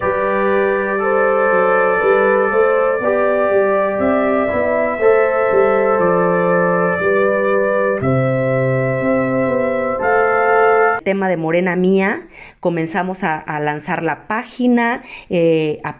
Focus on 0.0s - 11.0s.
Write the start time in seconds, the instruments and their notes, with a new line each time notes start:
0.00 tuba G3, trombone G4, horn B4, trumpet D5
0.99 trombone A4, horn C5
1.50 tuba F#3
1.99 tuba G3, horn B4
2.50 tuba A3, horn C5
3.00 tuba B3, trombone G4, horn D5
3.50 tuba G3
3.99 tuba C4, trumpet E5
4.48 tuba B3, trombone E4
4.98 tuba A3, trombone A4, horn C5
5.51 tuba G3
5.98 tuba F3, trumpet D5
6.99 tuba G3, trombone G4, horn B4
8.01 tuba C3, horn C5, trumpet E5
9.00 tuba C4
9.47 tuba B3
9.98 tuba A3, trombone A4, trumpet F5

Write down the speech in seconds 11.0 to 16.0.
tema de Morena Mía. Comenzamos a, lanzar la página, eh, a